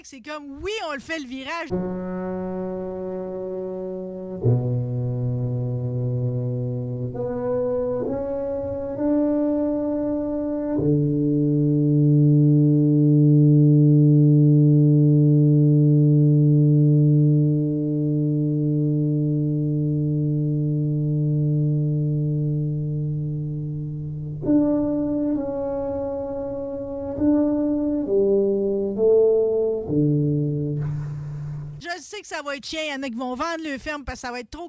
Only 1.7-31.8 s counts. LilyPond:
\new Staff \with { instrumentName = "tuba" } { \time 4/4 \tempo 4 = 66 fis2. b,4~ | b,2 b4 cis'4 | d'2 d2~ | d1~ |
d1~ | d1~ | d4 d'4 cis'2 | d'4 g4 a4 d4 | }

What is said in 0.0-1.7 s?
C'est comme, oui, on le fait le virage.